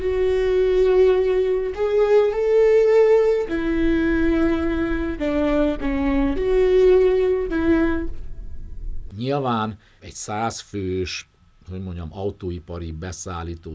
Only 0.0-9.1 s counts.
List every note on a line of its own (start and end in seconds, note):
0.00 1.73 F#4
1.75 2.32 G#4
2.32 3.47 A4
3.48 5.19 E4
5.19 5.76 D4
5.81 6.36 C#4
6.36 7.49 F#4
7.49 8.07 E4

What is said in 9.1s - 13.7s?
nyilván egy százfős hogy mondjam, autóipari beszállító